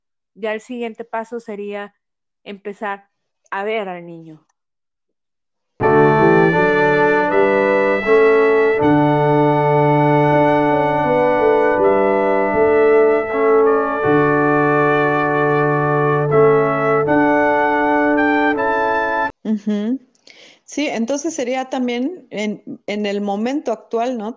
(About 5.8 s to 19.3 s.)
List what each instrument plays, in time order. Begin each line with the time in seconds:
5.80 tuba D3, trombone A3, horn F#4, trumpet D5
6.18 tuba E3, horn G4
6.51 tuba F#3, trombone D4, horn A4
7.28 tuba G3, horn B4, trumpet E5
8.04 tuba A3, trombone C#4, horn A4
8.75 tuba D3, trombone D4
8.82 trumpet F#5
10.32 tuba D4
10.69 tuba C#4
11.04 tuba B3, horn B4
11.39 tuba A3
11.77 tuba G3, trumpet E5
12.53 tuba A3, horn A4
13.32 trombone C#4
13.65 trumpet D5
14.02 tuba D3, trombone F#4
16.30 tuba A3, trombone C#4, trumpet E5
17.05 trombone D4, tuba D4, trumpet F#5
18.16 trumpet G5
18.54 tuba C#4, trombone E4, trumpet A5